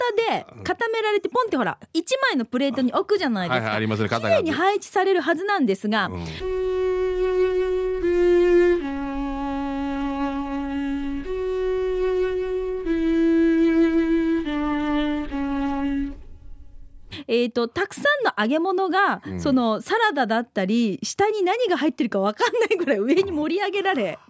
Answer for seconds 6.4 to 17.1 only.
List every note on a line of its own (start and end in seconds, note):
6.40 8.01 F#4
8.01 8.80 F4
8.80 11.23 C#4
11.25 12.85 F#4
12.85 14.45 E4
14.45 15.26 D4
15.30 16.11 C#4